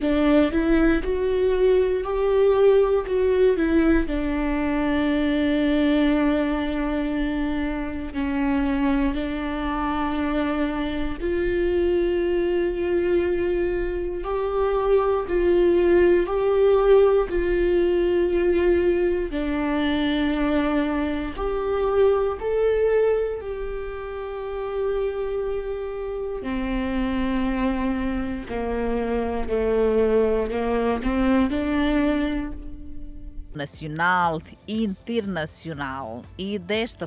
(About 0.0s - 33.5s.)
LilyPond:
\new Staff \with { instrumentName = "viola" } { \time 4/4 \tempo 4 = 59 d'8 e'8 fis'4 g'4 fis'8 e'8 | d'1 | cis'4 d'2 f'4~ | f'2 g'4 f'4 |
g'4 f'2 d'4~ | d'4 g'4 a'4 g'4~ | g'2 c'2 | ais4 a4 ais8 c'8 d'4 | }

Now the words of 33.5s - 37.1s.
nacional e internacional. E desta